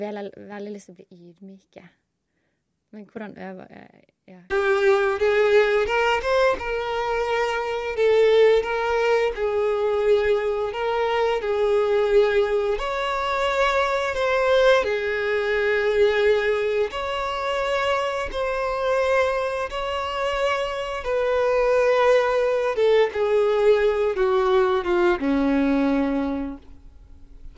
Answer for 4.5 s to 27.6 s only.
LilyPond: \new Staff \with { instrumentName = "violin" } { \time 4/4 \tempo 4 = 87 g'4 gis'4 ais'8 c''8 ais'4~ | ais'4 a'4 ais'4 gis'4~ | gis'4 ais'4 gis'2 | cis''2 c''4 gis'4~ |
gis'2 cis''2 | c''2 cis''2 | b'2~ b'8 a'8 gis'4~ | gis'8 fis'4 f'8 cis'2 | }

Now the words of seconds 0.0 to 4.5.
har veldig, lyst til å bli ydmyke. Men hvordan, øver, ja,